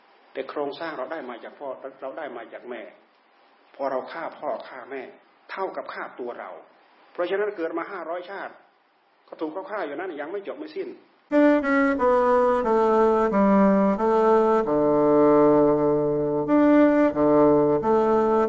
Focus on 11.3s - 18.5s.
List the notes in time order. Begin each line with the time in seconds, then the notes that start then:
11.31 D4
11.62 C#4
11.98 B3
12.63 A3
13.30 G3
13.97 A3
14.65 D3
16.46 D4
17.13 D3
17.81 A3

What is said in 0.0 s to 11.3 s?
แต่โครงสร้างเราได้มาจากพ่อเราได้มาจากแม่พอเราฆ่าพ่อฆ่าแม่เท่ากับฆ่าตัวเราเพราะฉะนั้นเกิดมาห้าร้อยชาติก็ถูกเขาฆ่าอยู่นั้นยังไม่จบไม่สิ้น